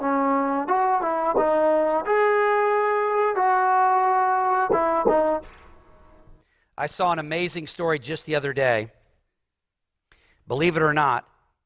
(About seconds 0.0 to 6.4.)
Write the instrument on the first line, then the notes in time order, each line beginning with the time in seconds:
trombone
0.00 C#4
0.67 F#4
1.01 E4
1.37 D#4
2.05 G#4
3.36 F#4
4.72 E4
5.08 D#4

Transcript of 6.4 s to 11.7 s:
I saw an amazing story just the other day. Believe it or not,